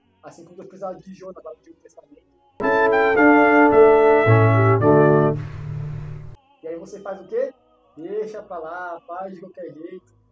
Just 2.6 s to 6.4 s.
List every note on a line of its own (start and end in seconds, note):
2.60 3.15 C#4
2.60 3.15 E4
2.60 4.53 A4
2.60 2.90 A5
2.91 3.16 G5
3.15 3.70 D4
3.15 4.26 D4
3.15 3.71 F5
3.71 4.25 A3
3.71 4.80 E5
4.25 4.80 A2
4.25 4.81 C#4
4.54 4.80 G4
4.80 5.35 D3
4.80 5.35 A3
4.80 5.35 F#4
4.80 5.34 D5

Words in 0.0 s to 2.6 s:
Assim como Deus precisava de Jonas lá no Antigo Testamento.